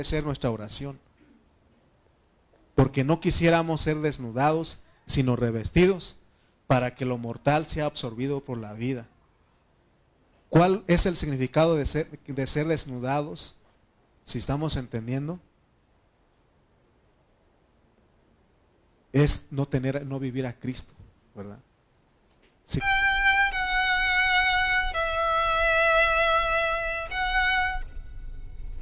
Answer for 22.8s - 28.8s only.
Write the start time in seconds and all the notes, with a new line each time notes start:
22.80 G5
23.51 F#5
24.93 E5
27.10 F#5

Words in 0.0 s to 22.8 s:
ser nuestra oración porque no quisiéramos ser desnudados, sino revestidos, para que lo mortal sea absorbido por la vida. ¿Cuál es el significado de ser, de ser desnudados? Si estamos entendiendo. Es no tener, no vivir a Cristo, ¿verdad? Si